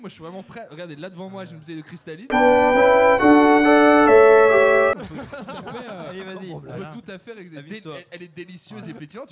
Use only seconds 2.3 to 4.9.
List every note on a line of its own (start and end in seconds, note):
2.30 2.74 B3
2.30 2.74 D4
2.30 3.20 B4
2.30 3.19 G5
2.74 3.18 C#4
2.74 3.19 E4
3.19 4.07 D4
3.19 3.63 F#4
3.19 3.64 A4
3.19 4.07 F#5
3.63 4.50 A4
3.63 4.06 D5
4.06 4.93 A3
4.06 4.93 C#5
4.06 4.93 E5
4.50 4.93 G4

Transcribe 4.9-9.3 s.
On peut tout à fait, euh, Allez, vas-y. on peut tout à fait. avec des- elle, elle est délicieuse et pétillante.